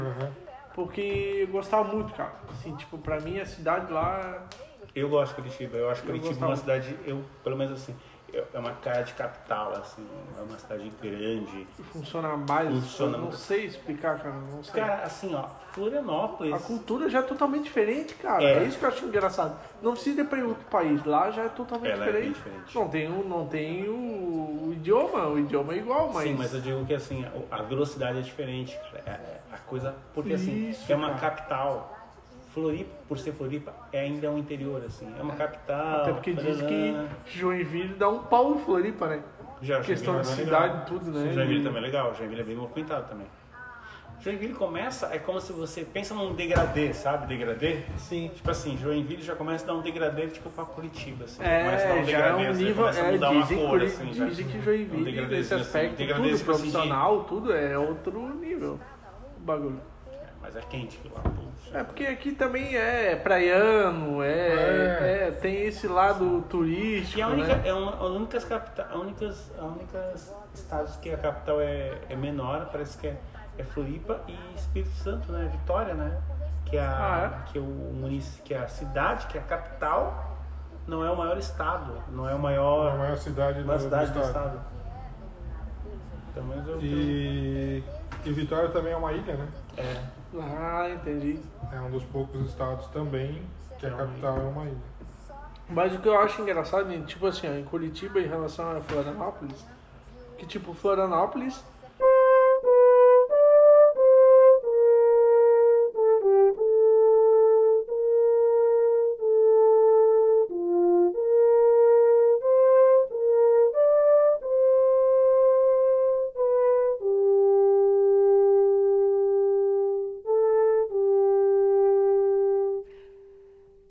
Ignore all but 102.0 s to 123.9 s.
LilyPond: \new Staff \with { instrumentName = "horn" } { \time 4/4 \tempo 4 = 92 c''4 b'4 d''4 c''4 | ais'2 a'8 g'8 a'4~ | a'4 ais'2 a'4~ | a'4 f'4 ais'2 |
c''4 ais'4 d''4 c''4~ | c''2 b'4 g'4~ | g'1 | a'4 g'2. | }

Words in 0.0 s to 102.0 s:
Uhum. Porque eu gostava muito, cara. Assim, tipo, pra mim a cidade lá. Eu gosto de Curitiba. Eu acho Eu Curitiba uma cidade, eu, pelo menos assim, é uma cara de capital, assim. É uma cidade grande. Funciona mais. Funciona não muito. sei explicar, cara. Não sei. Cara, assim, ó, Florianópolis. A cultura já é totalmente diferente, cara. É. É, isso que eu acho engraçado. Não precisa ir pra ir outro país. Lá já é totalmente Ela é diferente. diferente. Não tem, o, não tem o, o idioma. O idioma é igual, mas. Sim, mas eu digo que assim, a velocidade é diferente, cara. É- é A coisa. Porque assim, Isso, é uma cara. capital. Floripa, por ser Floripa, é ainda um interior, assim. É uma capital. Até porque diz que Joinville dá um pau em Floripa, né? Já, questão Joinville de é cidade legal. e tudo, né? Joinville também é legal, Joinville é bem movimentado também. Joinville começa, é como se você pensa num degradê, sabe? Degradê? Sim. Tipo assim, Joinville já começa a dar um degradê tipo pra Curitiba, assim. começa a dar É, um é degradê, um assim, nível. começa a É, mudar uma cor, Curi- assim, dizem que Um Joinville, degradê, nesse assim, aspecto, degradê, tudo tipo assim, de- profissional, tudo é outro nível. O bagulho. É, mas é quente lá. puxa. É porque aqui também é praiano, é, é, tem esse lado turístico, E a única, né? é uma, a únicas capita, a únicas, a únicas estados que a capital é, é menor, parece que é, é Floripa e Espírito Santo, né? Vitória, né? Que é a, Ah, que é o município, que é a cidade, que é a capital, não é o maior estado, não é o maior, A maior cidade do, cidade do do estado. E, e Vitória também é uma ilha, né? é, Ah, entendi. É um dos poucos estados também que a capital é uma ilha. Mas o que eu acho engraçado, tipo assim, ó, em Curitiba em relação a Florianópolis, que tipo, Florianópolis,